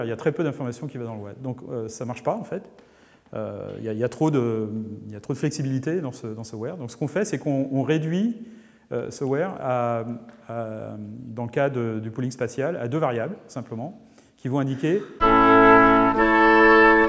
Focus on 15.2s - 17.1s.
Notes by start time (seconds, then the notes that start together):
15.20 A2 C#4 E4 A4
16.12 A3 E4 A4 C#5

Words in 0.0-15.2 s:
Il y a très peu d'informations qui va dans le watt. Donc ça ne marche pas en fait. Euh, il y, a trop de, flexibilité dans ce, dans where. Donc ce qu'on fait, c'est qu'on réduit euh, ce where, dans le cas du pooling spatial, à deux variables, simplement, qui vont indiquer